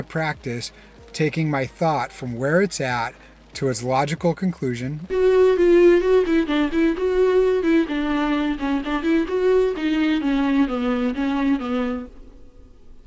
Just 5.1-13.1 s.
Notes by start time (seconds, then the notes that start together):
5.10 F#4
5.57 F4
6.01 F#4
6.26 E4
6.47 D4
6.72 E4
6.96 F#4
7.63 E4
7.88 D4
8.59 C#4
8.85 D4
9.03 E4
9.27 F#4
9.76 D#4
10.21 C#4
10.67 B3
11.14 C#4
11.59 B3